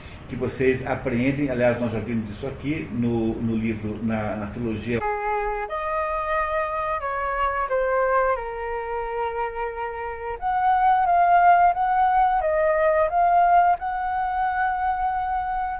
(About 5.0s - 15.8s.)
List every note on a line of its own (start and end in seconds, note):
5.00 5.67 G#4
5.68 7.00 D#5
7.00 7.68 C#5
7.69 8.36 C5
8.36 10.38 A#4
10.39 11.06 F#5
11.06 11.73 F5
11.73 12.41 F#5
12.41 13.08 D#5
13.09 13.77 F5
13.78 15.79 F#5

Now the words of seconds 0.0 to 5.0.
que vocês apreendem, aliás, nós já vimos isso aqui no, no livro, na, na trilogia